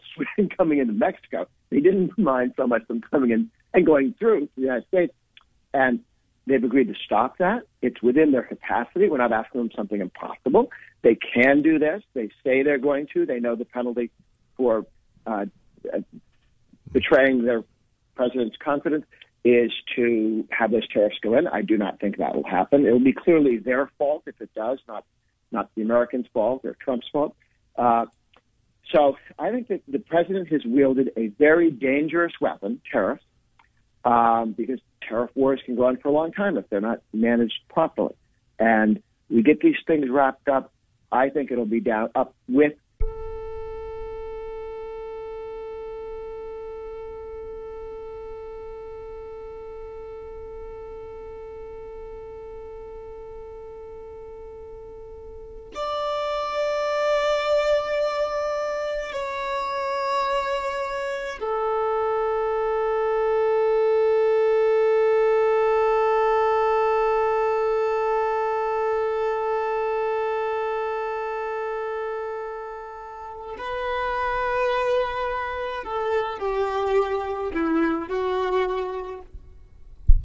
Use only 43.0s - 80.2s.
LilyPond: \new Staff \with { instrumentName = "violin" } { \time 4/4 \tempo 4 = 53 a'1~ | a'1~ | a'2.~ a'16 d''8.~ | d''2~ d''16 cis''4.~ cis''16~ |
cis''16 a'2.~ a'8.~ | a'1~ | a'2. b'4~ | b'4 a'8 g'4 e'8 fis'4 | }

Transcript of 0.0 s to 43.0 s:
them coming into Mexico. They didn't mind so much them coming in and going through the United States. And they've agreed to stop that. It's within their capacity. We're not asking them something impossible. They can do this. They say they're going to. They know the penalty for uh, betraying their president's confidence is to have those tariffs go in. I do not think that will happen. It will be clearly their fault if it does, not not the Americans' fault or Trump's fault. Uh, so I think that the president has wielded a very dangerous weapon, tariffs, um, because tariff wars can go on for a long time if they're not managed properly. And we get these things wrapped up. I think it'll be down up with